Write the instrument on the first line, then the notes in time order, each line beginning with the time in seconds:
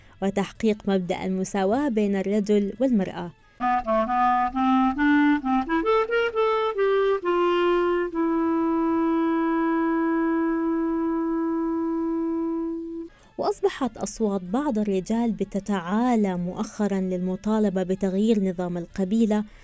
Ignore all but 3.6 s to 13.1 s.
clarinet
3.60 B3
3.85 A3
4.06 B3
4.52 C4
4.95 D4
5.41 C4
5.66 E4
5.83 A4
6.08 A#4
6.33 A4
6.74 G4
7.22 F4
8.10 E4